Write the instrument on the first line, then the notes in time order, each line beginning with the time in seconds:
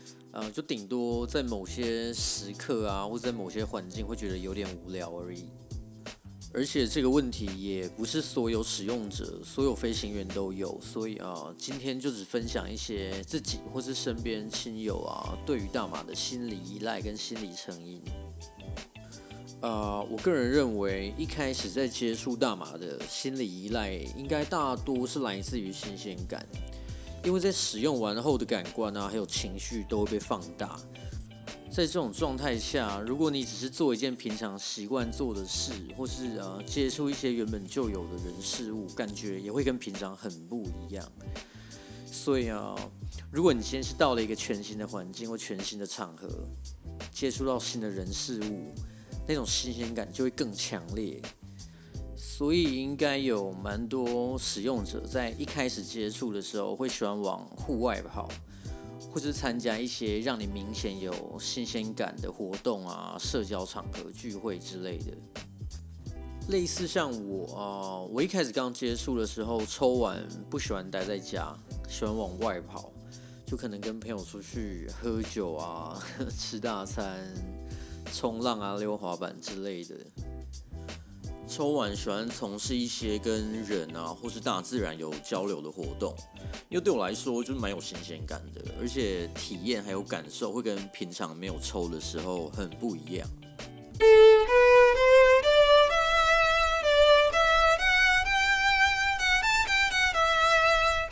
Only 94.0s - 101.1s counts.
violin
94.00 A4
94.47 B4
94.94 C5
95.43 D5
95.90 E5
96.83 D5
97.32 E5
97.78 F#5
98.24 G5
99.18 F#5
99.42 A5
99.67 G5
99.90 F#5
100.13 E5